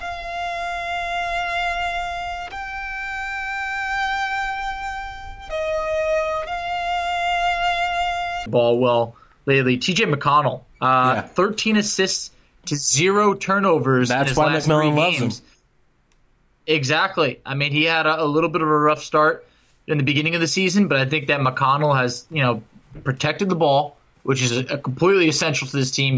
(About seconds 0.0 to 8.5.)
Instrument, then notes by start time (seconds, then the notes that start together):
violin
0.00 F5
2.51 G5
5.50 D#5
6.46 F5